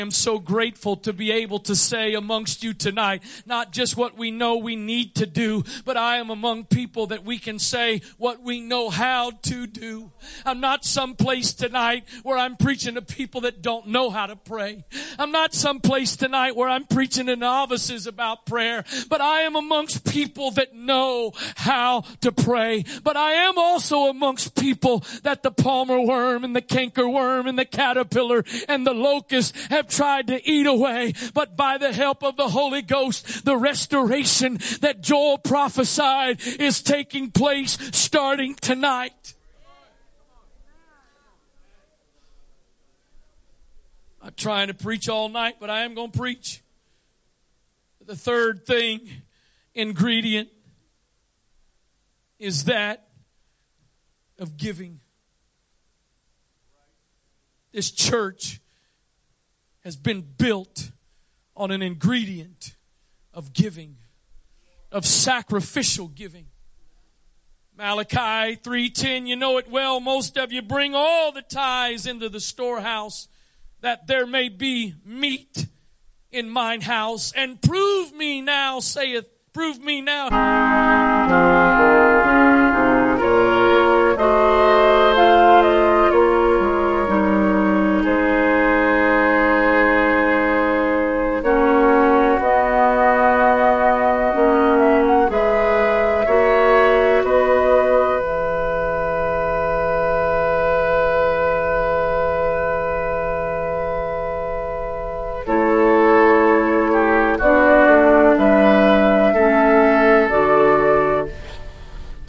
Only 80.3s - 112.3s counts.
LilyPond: <<
  \new Staff \with { instrumentName = "flute" } { \time 4/4 \tempo 4 = 62 gis'2. cis''4 | dis''4 f''8 dis''8 cis''2 | c''2.~ c''8 cis''8~ | cis''8 dis''2~ dis''8 e''16 fis''16 e''8~ |
e''4. dis''4 e''4.~ | e''1~ | e''2 cis''2 | d''4 e''2 d''4 | }
  \new Staff \with { instrumentName = "oboe" } { \time 4/4 dis'4 f'2 ais'4 | c''2 ais'2 | gis'2.~ gis'8 fis'8~ | fis'2.~ fis'8 b'8~ |
b'8 cis''4 b'2~ b'8~ | b'1~ | b'2 a'4. g'8 | fis'4 b'4 a'2 | }
  \new Staff \with { instrumentName = "clarinet" } { \time 4/4 c'2 cis'8 dis'8 f'4 | fis'4 f'2 dis'4~ | dis'2.~ dis'8 cis'8~ | cis'8 b2 cis'4 gis'8~ |
gis'8 fis'2 gis'4.~ | gis'1~ | gis'2 e'2 | d'2 cis'4 fis'4 | }
  \new Staff \with { instrumentName = "bassoon" } { \time 4/4 gis4 f8 dis8 cis8 c8 ais,8 ais8 | a2 ais8 gis8 g4 | gis2.~ gis8 ais8~ | ais8 b2 ais4 gis8~ |
gis8 ais4 b4 e4.~ | e1~ | e2 a2 | b8 a8 g4 a4 d4 | }
>>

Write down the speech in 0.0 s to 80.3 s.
am so grateful to be able to say amongst you tonight, not just what we know we need to do, but I am among people that we can say what we know how to do. I'm not someplace tonight where I'm preaching to people that don't know how to pray. I'm not someplace tonight where I'm preaching to novices about prayer, but I am amongst people that know how to pray. But I am also among amongst people that the palmer worm and the canker worm and the caterpillar and the locust have tried to eat away. But by the help of the Holy Ghost, the restoration that Joel prophesied is taking place starting tonight. I'm trying to preach all night, but I am going to preach. The third thing, ingredient, is that of giving. This church has been built on an ingredient of giving, of sacrificial giving. Malachi 3:10 you know it well most of you bring all the tithes into the storehouse that there may be meat in mine house and prove me now saith Prove me now